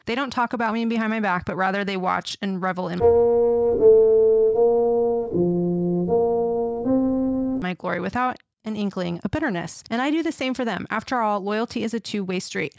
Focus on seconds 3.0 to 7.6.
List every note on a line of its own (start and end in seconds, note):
3.00 3.77 A#3
3.79 4.54 A3
4.54 5.31 A#3
5.33 6.07 F3
6.07 6.84 A#3
6.84 7.61 C4